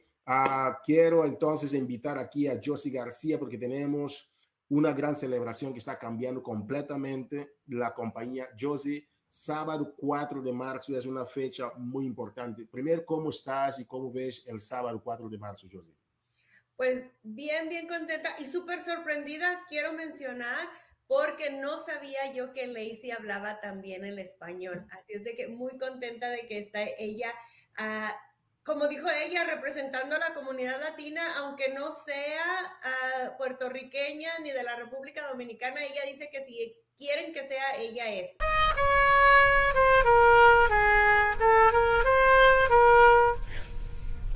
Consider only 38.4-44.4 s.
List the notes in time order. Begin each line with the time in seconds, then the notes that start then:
38.40 D#5
38.76 C#5
39.74 C5
40.04 A#4
40.69 G#4
41.40 A4
41.72 A#4
42.04 C5
42.69 A#4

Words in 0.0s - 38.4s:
Uh, quiero entonces invitar aquí a Josie García porque tenemos una gran celebración que está cambiando completamente la compañía Josie. Sábado 4 de marzo es una fecha muy importante. Primero, ¿cómo estás y cómo ves el sábado 4 de marzo, Josie? Pues bien, bien contenta y súper sorprendida, quiero mencionar, porque no sabía yo que Lacey hablaba también el español. Así es de que muy contenta de que está ella. Uh, como dijo ella, representando a la comunidad latina, aunque no sea uh, puertorriqueña ni de la República Dominicana, ella dice que si quieren que sea, ella es.